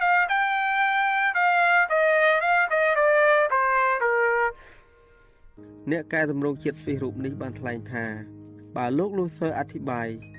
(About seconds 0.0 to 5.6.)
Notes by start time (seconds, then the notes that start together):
0.00 F5
0.28 G5
1.34 F5
1.89 D#5
2.40 F5
2.70 D#5
2.95 D5
3.50 C5
4.00 A#4